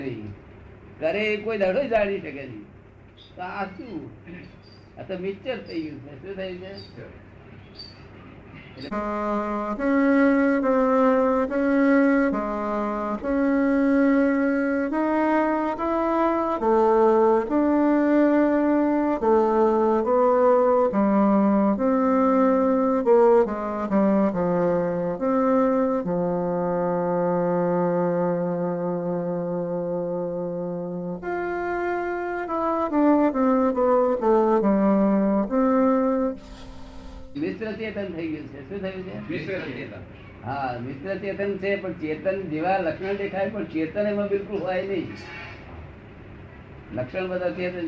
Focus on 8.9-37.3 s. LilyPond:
\new Staff \with { instrumentName = "bassoon" } { \time 4/4 \tempo 4 = 70 gis4 cis'4 c'4 cis'4 | gis4 cis'2 dis'4 | e'4 a4 d'2 | a4 b4 g4 c'4~ |
c'8 ais8 gis8 g8 f4 c'4 | f1~ | f2 f'4. e'8 | d'8 c'8 b8 a8 g4 c'4 | }